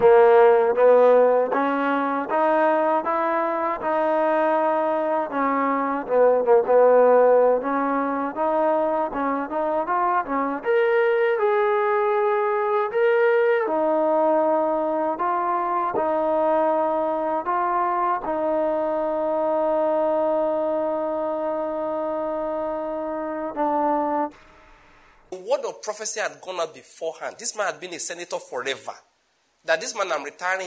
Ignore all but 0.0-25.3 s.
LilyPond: \new Staff \with { instrumentName = "trombone" } { \time 4/4 \tempo 4 = 79 ais4 b4 cis'4 dis'4 | e'4 dis'2 cis'4 | b8 ais16 b4~ b16 cis'4 dis'4 | cis'8 dis'8 f'8 cis'8 ais'4 gis'4~ |
gis'4 ais'4 dis'2 | f'4 dis'2 f'4 | dis'1~ | dis'2. d'4 | }